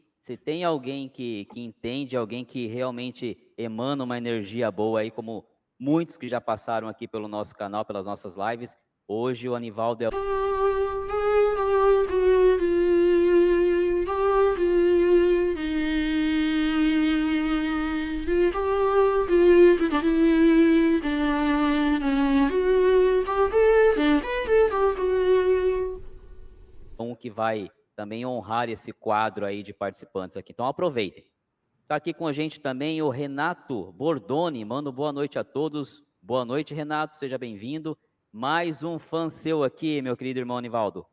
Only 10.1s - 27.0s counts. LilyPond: \new Staff \with { instrumentName = "viola" } { \time 4/4 \tempo 4 = 121 g'2 gis'4 g'4 | fis'4 f'2. | g'4 f'2 dis'4~ | dis'1~ |
dis'8 f'8 g'4. f'4 e'16 d'16 | e'2 d'2 | cis'4 fis'4. g'8 a'4 | d'8 b'8 a'8 g'8 fis'2 | }